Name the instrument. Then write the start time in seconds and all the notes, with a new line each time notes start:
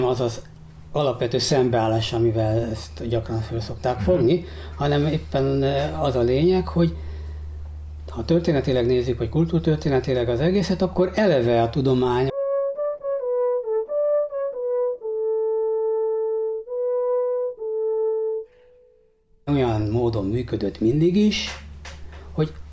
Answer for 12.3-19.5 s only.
horn
12.30 C#5
12.75 D5
13.00 C#5
13.20 B4
13.64 A4
13.88 D5
14.29 C#5
14.53 B4
15.00 A4
16.66 B4
17.58 A4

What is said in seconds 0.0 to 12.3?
az az alapvető szembeállás, amivel ezt gyakran föl szokták fogni, hanem éppen az a lényeg, hogy ha történetileg nézzük, vagy kultúrtörténetileg az egészet, akkor eleve a tudomány